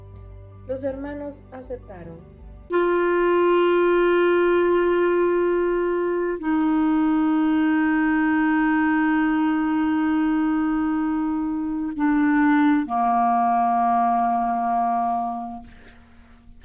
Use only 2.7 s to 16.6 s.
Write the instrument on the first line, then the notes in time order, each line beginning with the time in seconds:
clarinet
2.70 F4
6.38 D#4
11.96 D4
12.86 A#3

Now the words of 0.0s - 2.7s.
Los hermanos aceptaron.